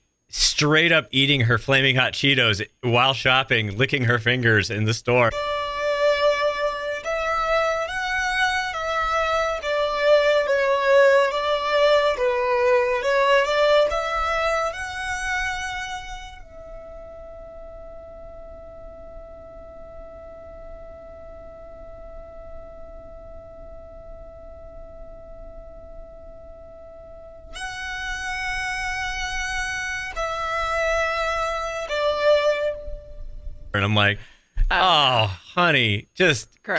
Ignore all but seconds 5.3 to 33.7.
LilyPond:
\new Staff \with { instrumentName = "violin" } { \time 4/4 \tempo 4 = 70 d''2 e''4 fis''4 | e''4 d''4 cis''4 d''4 | b'4 cis''8 d''8 e''4 fis''4~ | fis''4 e''2.~ |
e''1~ | e''1~ | e''2 fis''2~ | fis''4 e''2 d''4 | }